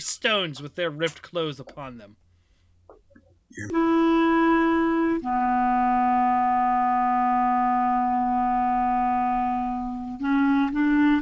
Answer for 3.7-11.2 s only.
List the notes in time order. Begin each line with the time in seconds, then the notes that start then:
3.70 E4
5.20 B3
10.20 C#4
10.71 D4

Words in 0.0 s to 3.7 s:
stones with their ripped clothes upon them. Your